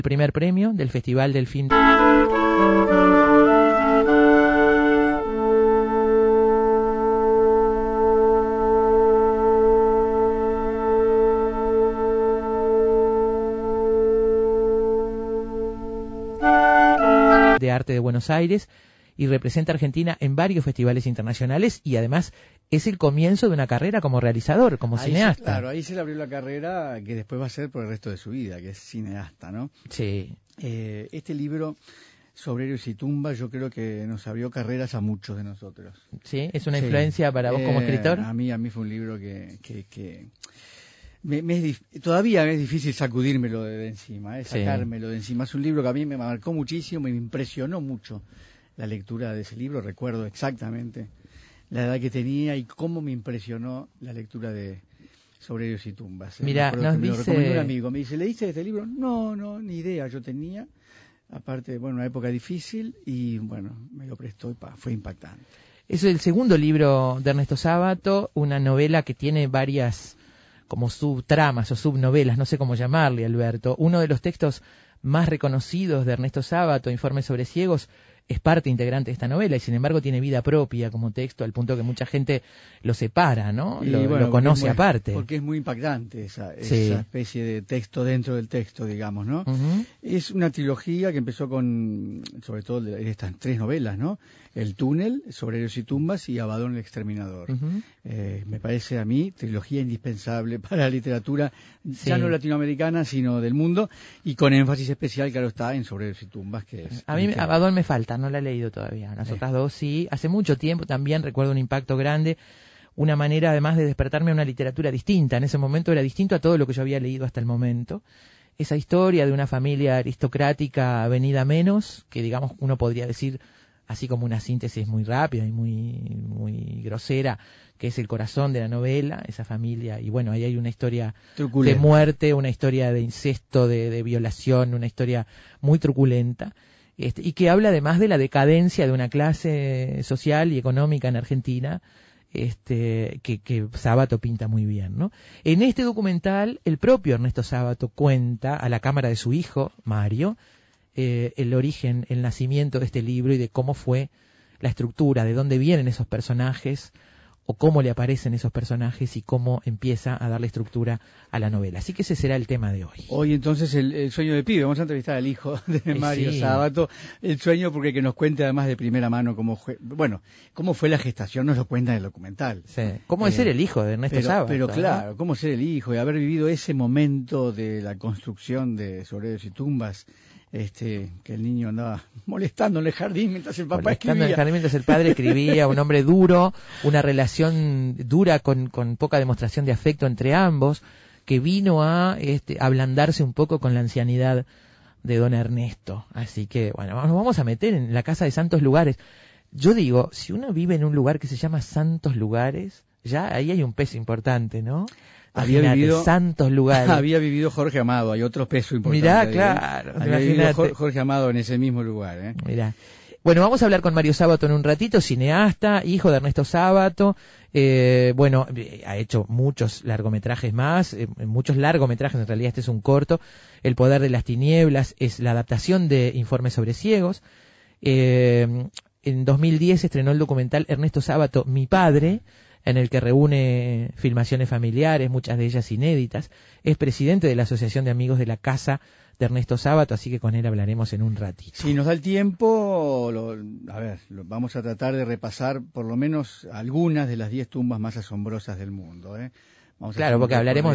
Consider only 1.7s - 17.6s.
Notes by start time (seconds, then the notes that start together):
1.70 A3 C#4 E4 A4
1.96 D4 B4
2.28 E4 A4 C#5
2.57 G3
2.86 F#3 D4 D5
3.18 D3
3.45 A3 E5
3.76 C#4
4.04 D3 D4 F#5
5.19 A3 C#4 E5
16.40 D4 F#5
16.98 A3 C#4 E5
17.30 G4